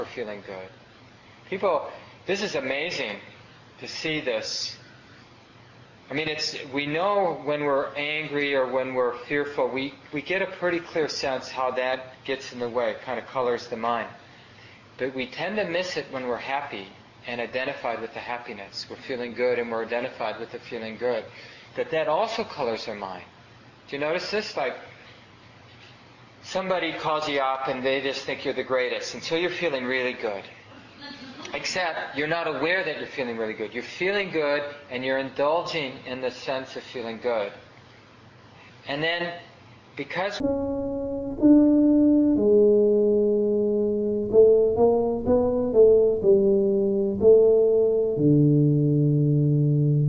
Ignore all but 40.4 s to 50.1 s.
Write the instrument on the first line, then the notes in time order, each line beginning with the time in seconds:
tuba
40.40 C#4
41.40 D4
42.36 G#3
44.31 A3
44.75 A#3
45.26 B3
45.72 A3
46.22 G3
47.20 A3
48.17 D3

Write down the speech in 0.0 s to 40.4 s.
feeling good. People, this is amazing to see this I mean, it's we know when we're angry or when we're fearful, we, we get a pretty clear sense how that gets in the way, kind of colors the mind. But we tend to miss it when we're happy and identified with the happiness. We're feeling good and we're identified with the feeling good. That that also colors our mind. Do you notice this? Like somebody calls you up and they just think you're the greatest until you're feeling really good. Except you're not aware that you're feeling really good. You're feeling good and you're indulging in the sense of feeling good. And then, because